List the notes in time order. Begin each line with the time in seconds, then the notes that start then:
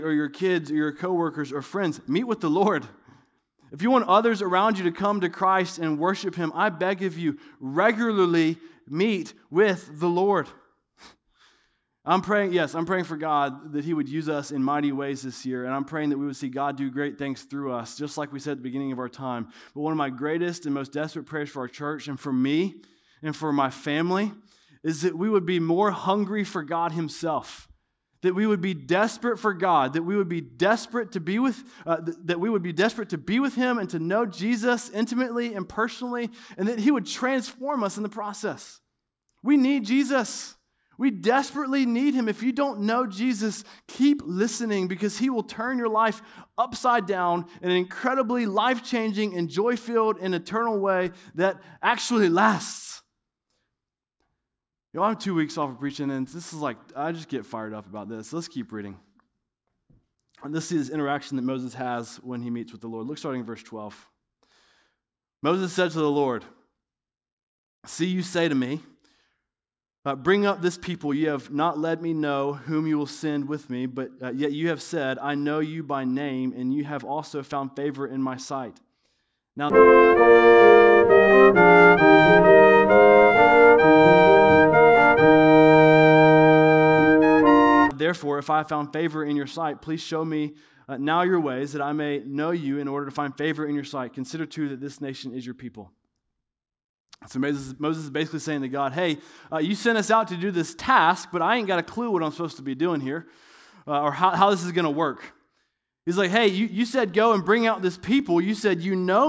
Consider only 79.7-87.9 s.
79.70 A3 C4 F4 C5
80.15 A#3 D5
80.59 G#3
81.08 G3 G4 D#5
81.31 C4
81.52 F3 D4 G#4 F5
81.96 D#3 D#4 G4 G5
82.25 F3 G#4
82.43 G3 A#4 D#5
82.87 G#3 C5 F5
83.33 A#3 D4 A#4
83.77 D#3 D#4 G5
84.03 F3
84.25 G3
84.49 D#3
84.70 A#3 F5
84.95 D4
85.16 D#3 D#4 G5
86.98 D#4
87.20 G#5
87.41 D4 F4 A#5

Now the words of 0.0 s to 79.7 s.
or your kids or your coworkers or friends, meet with the Lord. If you want others around you to come to Christ and worship Him, I beg of you, regularly meet with the Lord. I'm praying, yes, I'm praying for God that He would use us in mighty ways this year. And I'm praying that we would see God do great things through us, just like we said at the beginning of our time. But one of my greatest and most desperate prayers for our church and for me and for my family is that we would be more hungry for God Himself that we would be desperate for God, that we would be desperate to be with, uh, that we would be desperate to be with Him and to know Jesus intimately and personally, and that He would transform us in the process. We need Jesus. We desperately need Him. If you don't know Jesus, keep listening because He will turn your life upside down in an incredibly life changing and joy filled and eternal way that actually lasts. Know, I'm two weeks off of preaching, and this is like, I just get fired up about this. Let's keep reading. And this is interaction that Moses has when he meets with the Lord. Look starting in verse 12. Moses said to the Lord, See, you say to me, uh, Bring up this people. You have not let me know whom you will send with me, but uh, yet you have said, I know you by name, and you have also found favor in my sight. Now,